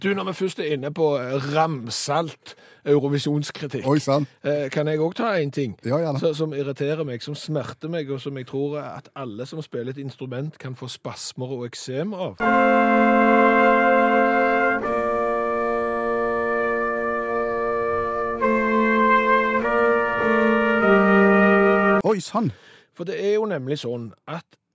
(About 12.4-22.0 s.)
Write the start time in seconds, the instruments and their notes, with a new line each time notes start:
12.40 double bass A3, trombone C4, trumpet C5 F5
14.81 double bass A#3, trombone F4, trumpet A#4 D5
18.40 double bass A3, trumpet C5
19.60 double bass A#3, trumpet A#4 D5
20.22 double bass A3
20.80 double bass G3, trombone G4, trumpet D#5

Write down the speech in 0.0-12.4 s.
Du, når vi først er inne på eh, ramsalt eurovisjonskritikk, Oi sann. eh, kan jeg òg ta en ting Ja, gjerne. så, som irriterer meg, som smerter meg, og som jeg tror at alle som spiller et instrument, kan få spasmer og eksem av?